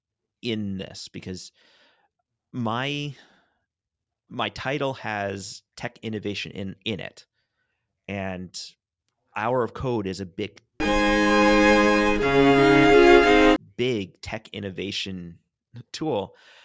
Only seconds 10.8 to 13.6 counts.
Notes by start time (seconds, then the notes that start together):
10.80 G#3 D#4 C5 G#5
12.17 C#3 C#4 G#4 F5
12.57 D#4
12.89 C#4 F4
13.23 C4 D#4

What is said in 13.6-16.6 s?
big tech innovation tool,